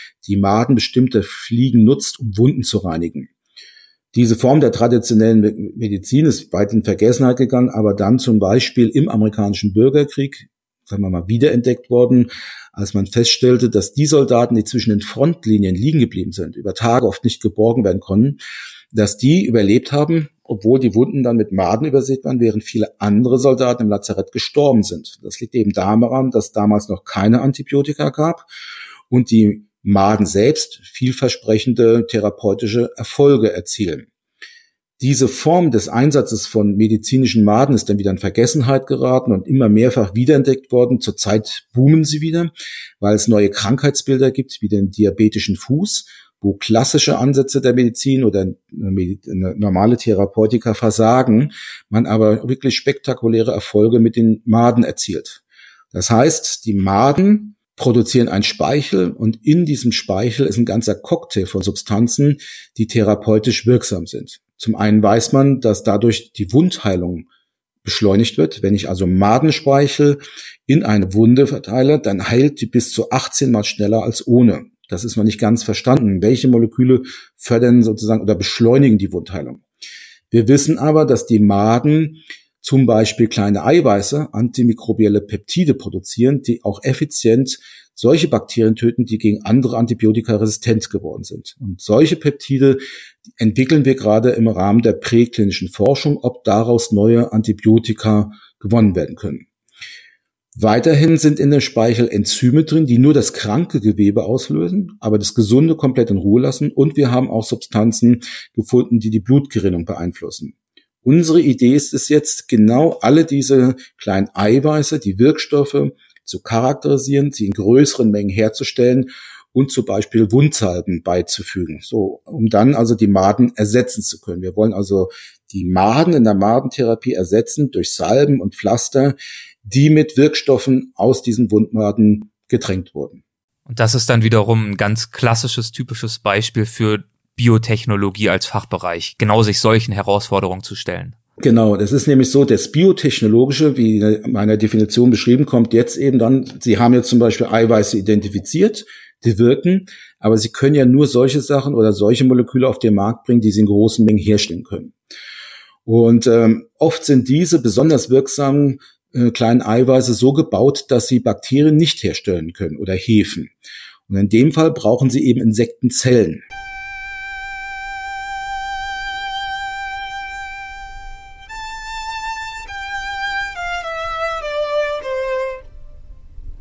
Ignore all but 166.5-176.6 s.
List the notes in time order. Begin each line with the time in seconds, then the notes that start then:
166.50 G5
171.48 A5
172.67 G5
173.55 F5
173.83 E5
174.41 D5
175.02 C5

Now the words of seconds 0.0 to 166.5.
die Maden bestimmte Fliegen nutzt, um Wunden zu reinigen. Diese Form der traditionellen Medizin ist weit in Vergessenheit gegangen, aber dann zum Beispiel im amerikanischen Bürgerkrieg, sagen wir mal, wiederentdeckt worden, als man feststellte, dass die Soldaten, die zwischen den Frontlinien liegen geblieben sind, über Tage oft nicht geborgen werden konnten, dass die überlebt haben, obwohl die Wunden dann mit Maden übersät waren, während viele andere Soldaten im Lazarett gestorben sind. Das liegt eben daran, dass damals noch keine Antibiotika gab und die Maden selbst vielversprechende therapeutische Erfolge erzielen. Diese Form des Einsatzes von medizinischen Maden ist dann wieder in Vergessenheit geraten und immer mehrfach wiederentdeckt worden. Zurzeit boomen sie wieder, weil es neue Krankheitsbilder gibt, wie den diabetischen Fuß wo klassische Ansätze der Medizin oder normale Therapeutika versagen, man aber wirklich spektakuläre Erfolge mit den Maden erzielt. Das heißt, die Maden produzieren ein Speichel und in diesem Speichel ist ein ganzer Cocktail von Substanzen, die therapeutisch wirksam sind. Zum einen weiß man, dass dadurch die Wundheilung beschleunigt wird. Wenn ich also Madenspeichel in eine Wunde verteile, dann heilt die bis zu 18 mal schneller als ohne. Das ist noch nicht ganz verstanden. Welche Moleküle fördern sozusagen oder beschleunigen die Wundheilung? Wir wissen aber, dass die Maden zum Beispiel kleine Eiweiße, antimikrobielle Peptide produzieren, die auch effizient solche Bakterien töten, die gegen andere Antibiotika resistent geworden sind. Und solche Peptide entwickeln wir gerade im Rahmen der präklinischen Forschung, ob daraus neue Antibiotika gewonnen werden können. Weiterhin sind in der Speichel Enzyme drin, die nur das kranke Gewebe auslösen, aber das Gesunde komplett in Ruhe lassen. Und wir haben auch Substanzen gefunden, die die Blutgerinnung beeinflussen. Unsere Idee ist es jetzt, genau alle diese kleinen Eiweiße, die Wirkstoffe zu charakterisieren, sie in größeren Mengen herzustellen und zum Beispiel Wundsalben beizufügen, so um dann also die Maden ersetzen zu können. Wir wollen also die Maden in der Madentherapie ersetzen durch Salben und Pflaster, die mit Wirkstoffen aus diesen Wundmaden getränkt wurden. Und das ist dann wiederum ein ganz klassisches, typisches Beispiel für Biotechnologie als Fachbereich, genau sich solchen Herausforderungen zu stellen. Genau, das ist nämlich so, das Biotechnologische, wie in meiner Definition beschrieben, kommt jetzt eben dann, Sie haben jetzt zum Beispiel Eiweiße identifiziert, die wirken, aber Sie können ja nur solche Sachen oder solche Moleküle auf den Markt bringen, die Sie in großen Mengen herstellen können. Und ähm, oft sind diese besonders wirksamen äh, kleinen Eiweiße so gebaut, dass sie Bakterien nicht herstellen können oder Hefen. Und in dem Fall brauchen sie eben Insektenzellen.